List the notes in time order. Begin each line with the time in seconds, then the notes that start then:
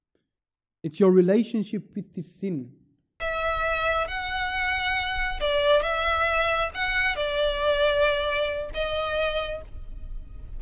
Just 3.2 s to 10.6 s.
3.20 E5
4.07 F#5
5.40 D5
5.82 E5
6.74 F#5
7.16 D5
8.73 D#5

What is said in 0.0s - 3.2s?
It's your relationship with this sin